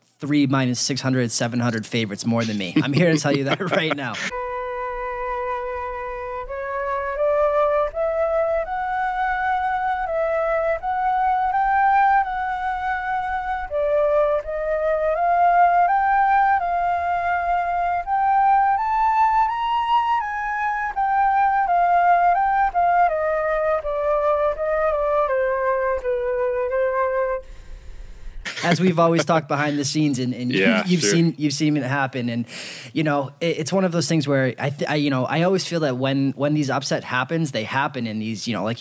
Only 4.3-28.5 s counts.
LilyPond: \new Staff \with { instrumentName = "flute" } { \time 4/4 \tempo 4 = 83 b'2. cis''4 | d''4 e''4 fis''2 | e''4 fis''4 g''4 fis''4~ | fis''4 d''4 dis''4 f''4 |
g''4 f''2 g''4 | a''4 ais''4 gis''4 g''4 | f''4 g''8 f''8 dis''4 d''4 | dis''8 d''8 c''4 b'4 c''4 | }